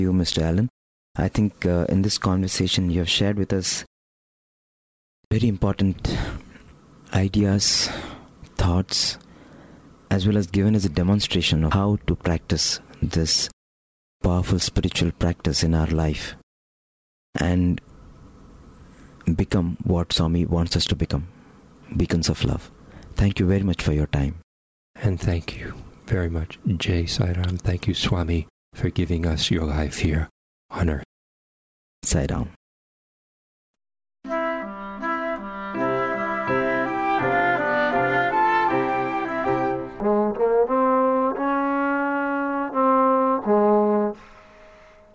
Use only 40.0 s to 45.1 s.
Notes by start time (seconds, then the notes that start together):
40.00 G#3
40.35 A#3
40.66 C4
41.36 C#4
42.72 C4
43.45 G#3